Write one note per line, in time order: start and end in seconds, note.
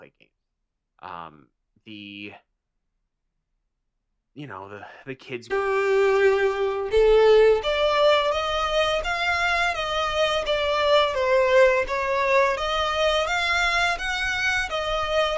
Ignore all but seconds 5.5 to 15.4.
5.50 6.89 G4
6.91 7.61 A4
7.63 8.31 D5
8.31 9.02 D#5
9.04 9.74 F5
9.74 10.44 D#5
10.46 11.14 D5
11.14 11.84 C5
11.87 12.57 C#5
12.57 13.26 D#5
13.26 13.97 F5
13.98 14.69 F#5
14.69 15.38 D#5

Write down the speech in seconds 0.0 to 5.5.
play games. Um, the, you know, the the kids